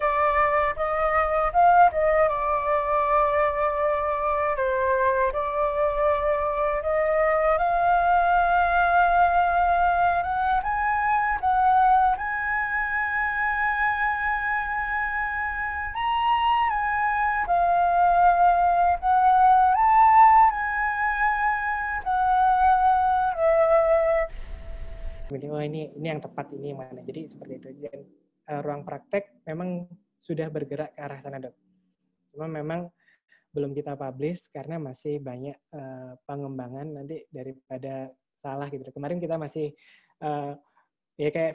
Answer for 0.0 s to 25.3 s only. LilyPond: \new Staff \with { instrumentName = "flute" } { \time 4/4 \tempo 4 = 79 d''4 dis''4 f''8 dis''8 d''4~ | d''2 c''4 d''4~ | d''4 dis''4 f''2~ | f''4. fis''8 gis''4 fis''4 |
gis''1~ | gis''4 ais''4 gis''4 f''4~ | f''4 fis''4 a''4 gis''4~ | gis''4 fis''4.~ fis''16 e''4~ e''16 | }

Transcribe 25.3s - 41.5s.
milih oh ini ini yang tepat ini yang mana. Jadi seperti itu. Dan uh, ruang praktek memang sudah bergerak ke arah sana dok. Cuma memang belum kita publish karena masih banyak uh, pengembangan nanti daripada salah gitu. Kemarin kita masih uh, ya kayak